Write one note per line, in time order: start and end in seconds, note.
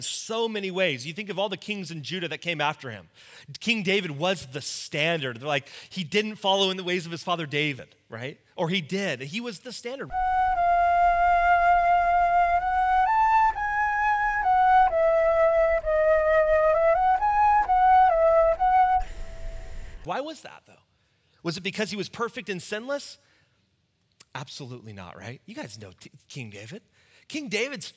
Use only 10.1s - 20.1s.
10.10 10.55 F#5
10.55 12.60 F5
12.60 13.05 F#5
13.05 13.51 A5
13.55 14.43 G#5
14.43 14.89 F#5
14.89 15.81 E5
15.83 16.73 D#5
16.73 16.94 E5
16.94 17.17 F#5
17.19 17.65 G#5
17.66 18.09 F#5
18.09 18.55 E5
18.57 19.03 F#5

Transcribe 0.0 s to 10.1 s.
so many ways. You think of all the kings in Judah that came after him. King David was the standard. They're like, he didn't follow in the ways of his father David, right? Or he did. He was the standard.